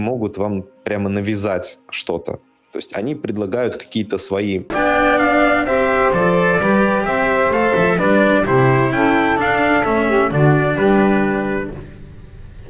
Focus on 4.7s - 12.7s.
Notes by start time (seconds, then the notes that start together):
4.70 B3 D4 D5 G5
5.18 F5
5.64 C4 G4 C5 E5
6.12 F3 A4 D5
6.58 G3 G4 B4
7.05 C4 C5 E5
7.50 A3 A4 F5
7.75 F3 E5
7.96 G3 D4 B4 D5
8.45 C3 E4 G4 C5
8.90 C#4 A4 G5
9.36 D4 F5
9.84 A3 C#4 E5
10.06 G4
10.30 D3 D4 F#4 D5
10.75 G3 G4 B4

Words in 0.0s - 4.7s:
могут вам прямо навязать что-то. То есть они предлагают какие-то свои